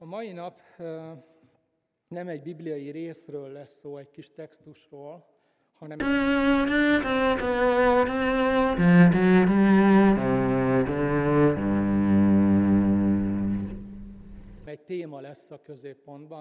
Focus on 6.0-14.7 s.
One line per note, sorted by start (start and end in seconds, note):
6.00 6.68 C#4
6.68 7.02 D4
7.03 7.38 C4
7.40 8.07 B3
8.07 8.77 C4
8.77 9.12 F3
9.13 9.47 F#3
9.47 10.16 G3
10.16 10.86 C3
10.86 11.56 D3
11.56 13.65 G2